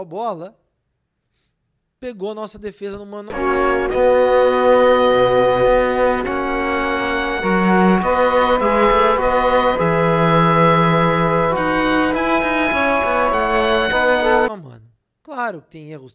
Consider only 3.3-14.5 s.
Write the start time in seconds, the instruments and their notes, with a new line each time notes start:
3.30 cello A#3, trombone C#4, saxophone F#4, oboe C#5
3.89 trombone B3, cello B3, oboe D#5
5.10 cello B2
5.66 cello B3
6.24 cello A#3, trombone C#4, oboe F#5
7.40 cello F#3, trombone F#4, saxophone A#4
8.01 cello B3, saxophone B4, oboe D#5
8.60 cello G#3, trombone G#4, oboe E5
8.91 cello A3
9.16 cello B3, trombone F#4, oboe D#5
9.77 cello E3, trombone G#4, oboe E5
11.50 cello D#4, trombone F#4, oboe F#5
12.13 trombone E4, cello E4, oboe G#5
12.42 cello D#4
12.71 cello C#4, saxophone C#5
13.04 cello B3
13.31 cello A3, oboe F#5
13.90 cello B3, trombone D#4, saxophone B4
14.21 saxophone A4